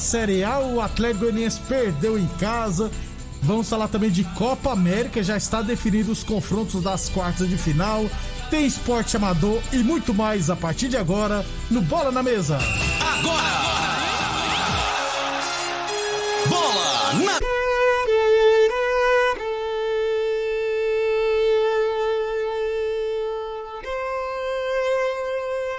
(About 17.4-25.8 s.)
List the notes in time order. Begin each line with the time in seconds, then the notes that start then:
17.42 B4
18.06 A4
18.69 B4
19.38 A4
23.83 C5